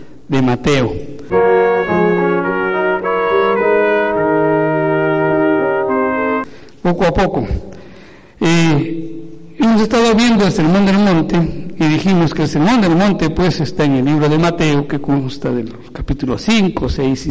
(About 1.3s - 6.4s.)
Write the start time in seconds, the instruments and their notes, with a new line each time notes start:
1.30 tuba F#3, trombone A#3, horn F#4, trumpet C#5
1.86 tuba F3, trombone G#3, horn G#4
2.19 trombone C#4
2.43 tuba F#3, horn F#4, trumpet A#4
2.72 trombone D#4
2.99 trombone E4, horn A#4, trumpet C#5
3.29 tuba G3
3.55 tuba G#3, trombone D#4, trumpet B4
3.87 horn G#4
4.15 tuba D#3, trumpet A#4
4.71 horn G4
5.28 tuba D#4
5.59 tuba C#4
5.87 tuba C4, trumpet C5
6.14 horn A4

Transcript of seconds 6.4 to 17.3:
poco a poco. Eh, hemos estado viendo el Sermón del Monte y dijimos que el Sermón del Monte pues está en el libro de Mateo que consta de los capítulos 5, 6 y